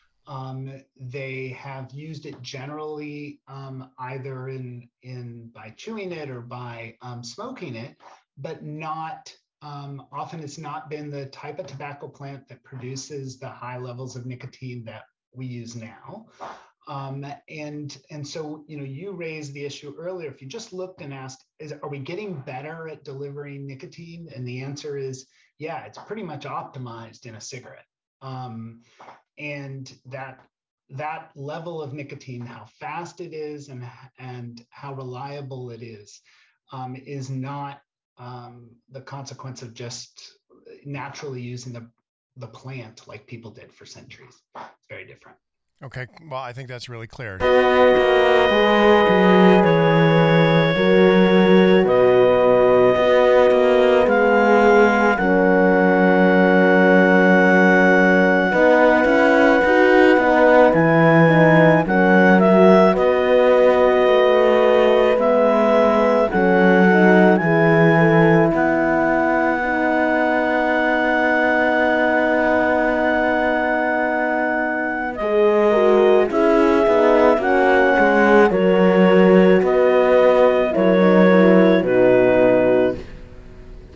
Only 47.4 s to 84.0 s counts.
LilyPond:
<<
  \new Staff \with { instrumentName = "clarinet" } { \time 4/4 \tempo 4 = 54 dis''2 cis''2 | dis''2 f''4 fis''4~ | fis''1 | gis''4 fis''8 e''8 dis''2 |
e''4 fis''4 gis''4 fis''4~ | fis''1~ | fis''4 dis''4 e''4 fis''4 | cis''4 dis''4 cis''4 b'4 | }
  \new Staff \with { instrumentName = "horn" } { \time 4/4 b'2. ais'4 | b'4 fis'4 gis'4 ais'4~ | ais'2 b'2~ | b'4 ais'4 b'2~ |
b'4 a'4 gis'8 a'8 b'4~ | b'1~ | b'4. ais'8 gis'4 fis'8 gis'8 | ais'4 b'4 ais'4 fis'4 | }
  \new Staff \with { instrumentName = "horn" } { \time 4/4 fis'4 gis'2 fis'4~ | fis'4 b2 cis'4~ | cis'2 dis'8 e'8 fis'8 dis'8 | e'8 dis'8 cis'8 fis'2~ fis'8 |
b4 cis'8 dis'8 e'2 | dis'1~ | dis'4 gis'8 fis'8 e'8 dis'8 cis'4 | fis'2 e'16 dis'16 e'8 dis'4 | }
  \new Staff \with { instrumentName = "cello" } { \time 4/4 b8 ais8 gis8 fis8 e4 fis4 | b,4 b8 ais8 gis4 fis4~ | fis2 b8 cis'8 dis'8 b8 | e4 fis4 b4 a4 |
gis4 fis4 e4 b4~ | b1~ | b4 gis4 cis'8 b8 ais8 gis8 | fis4 b4 fis4 b,4 | }
>>